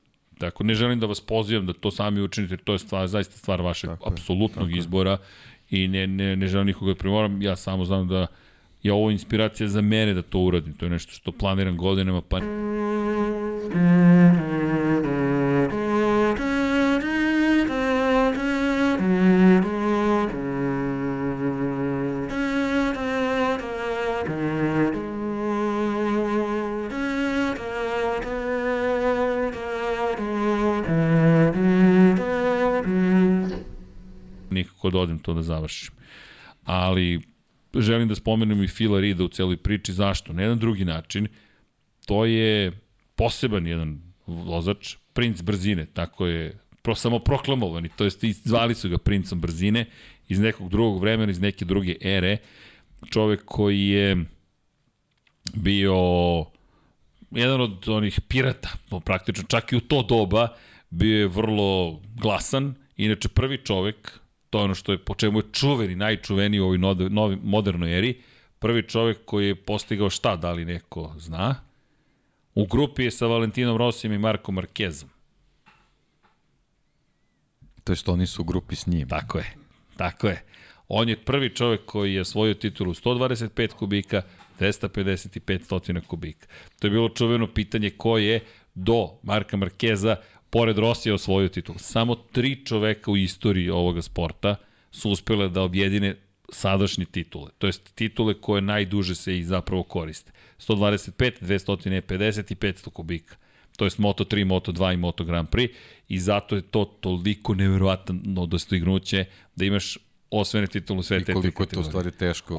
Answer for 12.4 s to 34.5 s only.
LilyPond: \new Staff \with { instrumentName = "cello" } { \time 4/4 \tempo 4 = 91 gis2 f4 dis4 | cis4 gis4 cis'4 dis'4 | c'4 cis'4 fis4 gis4 | cis2. cis'4 |
c'4 ais4 dis4 gis4~ | gis2 cis'4 ais4 | b2 ais4 gis4 | e4 fis4 b4 fis4 | }